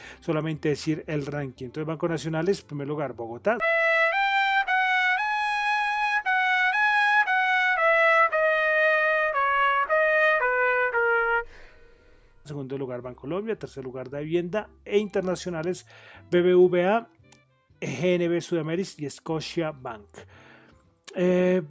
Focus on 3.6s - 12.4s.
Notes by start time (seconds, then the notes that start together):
3.60 E5
4.11 G5
4.67 F#5
5.17 G#5
6.25 F#5
6.72 G#5
7.26 F#5
7.77 E5
8.31 D#5
9.33 C#5
9.88 D#5
10.40 B4
10.93 A#4